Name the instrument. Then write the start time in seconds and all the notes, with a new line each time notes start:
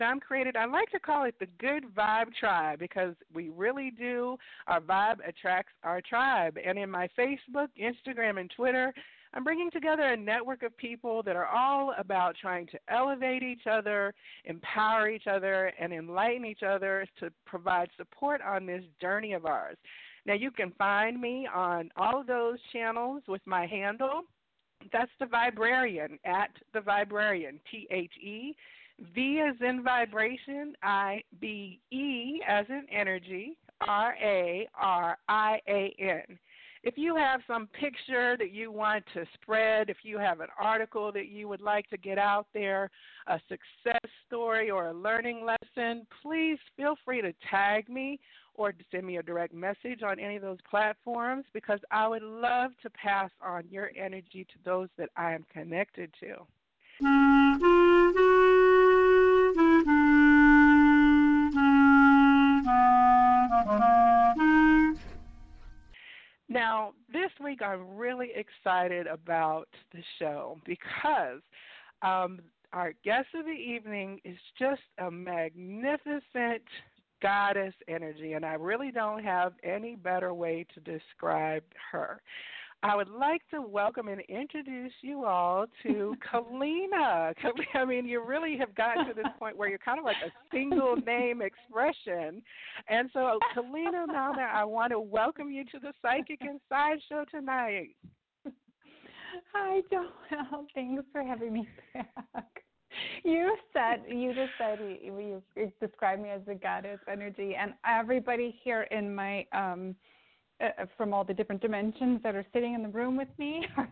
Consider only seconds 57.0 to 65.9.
clarinet
57.00 C#4
57.60 F4
58.13 F#4
59.54 E4
59.84 D4
61.52 C#4
62.63 B3
63.48 A#3
63.65 G#3
63.78 A#3
64.36 D#4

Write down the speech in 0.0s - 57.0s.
I'm created. I like to call it the Good Vibe Tribe because we really do. Our vibe attracts our tribe. And in my Facebook, Instagram, and Twitter, I'm bringing together a network of people that are all about trying to elevate each other, empower each other, and enlighten each other to provide support on this journey of ours. Now, you can find me on all of those channels with my handle that's the Viberarian at the Viberarian. T H E V as in vibration, I B E as in energy, R A R I A N. If you have some picture that you want to spread, if you have an article that you would like to get out there, a success story or a learning lesson, please feel free to tag me or send me a direct message on any of those platforms because I would love to pass on your energy to those that I am connected to.